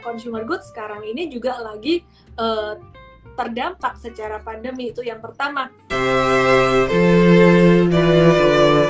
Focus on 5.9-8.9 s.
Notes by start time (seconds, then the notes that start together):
5.90 C3 G4 C5 E5
6.87 F3 F4 A4 C5
7.89 E3 B4 D5
8.38 D3